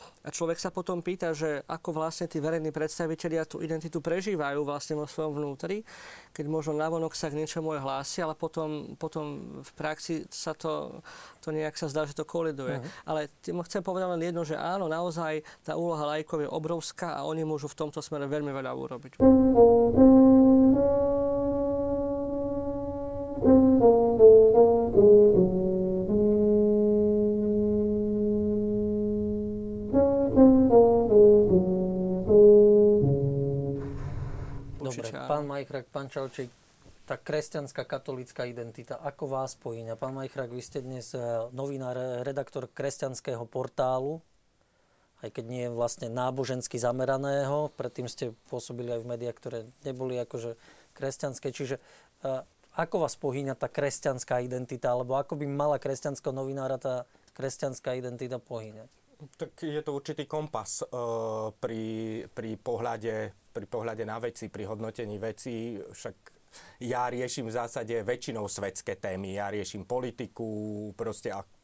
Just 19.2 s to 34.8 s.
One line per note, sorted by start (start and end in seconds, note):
19.20 19.55 C4
19.55 19.93 A#3
19.96 20.72 C4
20.72 23.42 C#4
23.44 23.80 C4
23.80 24.18 A#3
24.18 24.54 A3
24.54 24.92 A#3
24.95 25.33 G#3
25.35 26.08 F#3
26.08 29.92 G#3
29.92 30.31 C#4
30.35 30.70 C4
30.70 31.08 A#3
31.08 31.47 G#3
31.49 32.26 F#3
32.27 33.01 G#3
33.01 33.78 C#3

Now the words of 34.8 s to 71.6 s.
Určite, Dobre, áno. pán Majkrak, pán Čaučík, tá kresťanská katolická identita, ako vás pojíňa? Pán Majchrak, vy ste dnes eh, novinár, redaktor kresťanského portálu, aj keď nie je vlastne nábožensky zameraného, predtým ste pôsobili aj v médiách, ktoré neboli akože kresťanské, čiže eh, ako vás pohýňa tá kresťanská identita, alebo ako by mala kresťanského novinára tá kresťanská identita pohýňať? Tak je to určitý kompas uh, pri, pri, pohľade, pri pohľade na veci, pri hodnotení veci. Však ja riešim v zásade väčšinou svetské témy. Ja riešim politiku, proste